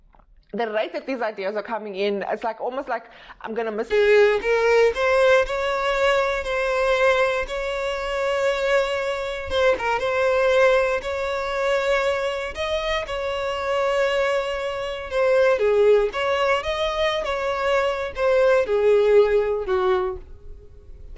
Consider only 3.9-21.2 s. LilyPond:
\new Staff \with { instrumentName = "violin" } { \time 4/4 \tempo 4 = 118 gis'4 ais'4 c''4 cis''4~ | cis''4 c''2 cis''4~ | cis''2. c''8 ais'8 | c''2 cis''2~ |
cis''4 dis''4 cis''2~ | cis''2 c''4 gis'4 | cis''4 dis''4~ dis''16 cis''4.~ cis''16 | c''4 gis'2 fis'4 | }